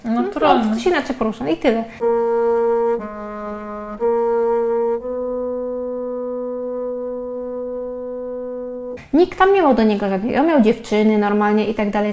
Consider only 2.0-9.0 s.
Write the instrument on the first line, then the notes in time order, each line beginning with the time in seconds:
bassoon
2.00 A#3
2.98 G#3
3.99 A#3
4.98 B3